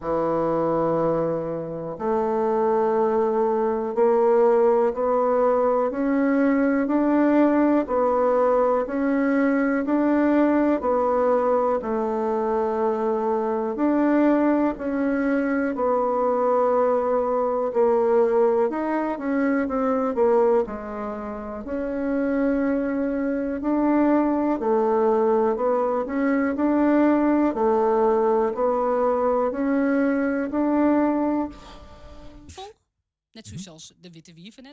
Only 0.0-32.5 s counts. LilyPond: \new Staff \with { instrumentName = "bassoon" } { \time 4/4 \tempo 4 = 61 e2 a2 | ais4 b4 cis'4 d'4 | b4 cis'4 d'4 b4 | a2 d'4 cis'4 |
b2 ais4 dis'8 cis'8 | c'8 ais8 gis4 cis'2 | d'4 a4 b8 cis'8 d'4 | a4 b4 cis'4 d'4 | }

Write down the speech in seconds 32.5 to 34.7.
nevel? Net Mhm. zoals de witte wieven, hè?